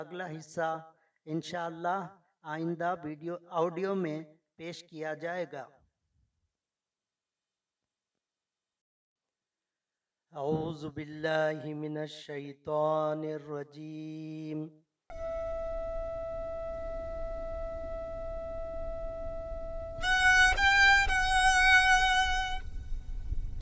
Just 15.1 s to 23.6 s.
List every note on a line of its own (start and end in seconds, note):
15.10 20.03 E5
20.03 20.53 F#5
20.56 21.07 G5
21.08 22.60 F#5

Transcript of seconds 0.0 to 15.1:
اگلا حصہ انشاءاللہ آئندہ ویڈیو، آڈیو میں پیش کیا جائے گا۔ اعوذ باللہ من الشیطان الرجیم۔